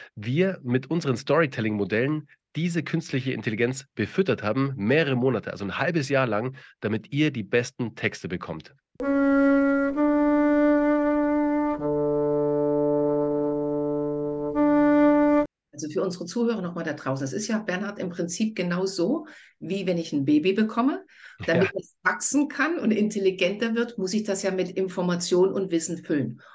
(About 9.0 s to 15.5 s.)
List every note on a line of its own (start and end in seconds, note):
9.00 9.92 C#4
9.94 11.78 D4
11.78 14.53 D3
14.53 15.45 D4